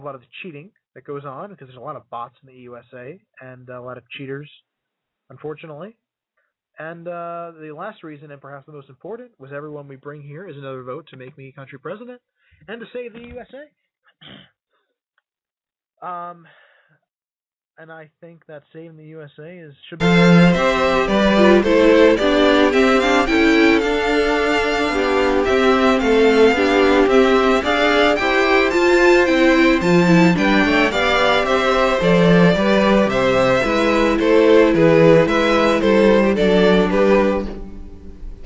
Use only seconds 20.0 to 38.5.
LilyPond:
<<
  \new Staff \with { instrumentName = "violin" } { \time 4/4 \tempo 4 = 110 f''4 e''4 d''4 c''4 | d''4 e''8 f''8 g''4 f''4~ | f''2 e''4 f''4~ | f''4 e''4 f''4 g''4 |
a''4 g''4 a''4 g''4 | f''4 e''4 d''2 | e''2 c''4 b'4 | e''4 c''4 d''4 b'4 | }
  \new Staff \with { instrumentName = "violin" } { \time 4/4 c''2 b'4 a'4 | g'2 a'2~ | a'4 g'2 a'4 | g'2 d''4 c''4~ |
c''2. b'8 cis''8 | d''4 c''2 b'4 | c''4 b'4 a'4 gis'4 | b'4 a'8. g'16 a'4 g'4 | }
  \new Staff \with { instrumentName = "viola" } { \time 4/4 a'4 g'4. f'8 e'4 | d'4 c'8 d'8 e'4 d'4~ | d'2 c'2 | d'4 c'4 gis'4 g'4 |
f'4 e'4 f'8 e'8 d'4 | g'2 a'4 g'4~ | g'4 e'2.~ | e'2 d'2 | }
  \new Staff \with { instrumentName = "cello" } { \time 4/4 f4 c'4 g4 a4 | b4 c'4 cis'4 d'4~ | d'4 b4 c'4 a4 | b4 c'4 d'4 e'4 |
f'4 c'4 f4 g8 a8 | b4 c'4 f4 g4 | c4 gis4 a4 e4 | gis4 g4 fis4 g4 | }
>>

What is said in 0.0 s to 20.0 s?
of a lot of the cheating that goes on because there's a lot of bots in the USA and a lot of cheaters, unfortunately. And uh, the last reason, and perhaps the most important, was everyone we bring here is another vote to make me country president and to save the USA. um, and I think that saving the USA is should